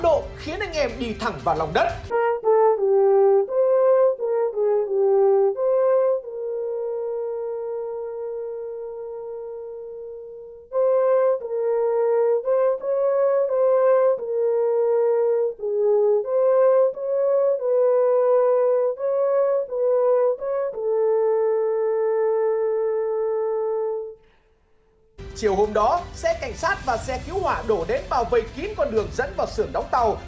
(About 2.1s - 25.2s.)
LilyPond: \new Staff \with { instrumentName = "horn" } { \time 4/4 \tempo 4 = 87 ais'8 a'8 g'4 c''4 ais'8 gis'8 | g'4 c''4 ais'2~ | ais'1~ | ais'8 c''4 ais'4. c''8 cis''8~ |
cis''8 c''4 ais'2 gis'8~ | gis'8 c''4 cis''4 b'4.~ | b'8 cis''4 b'4 cis''8 a'4~ | a'1 | }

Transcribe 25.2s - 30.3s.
Chiều hôm đó, xe cảnh sát và xe cứu hỏa đổ đến bảo vệ kín con đường dẫn vào xưởng đóng tàu.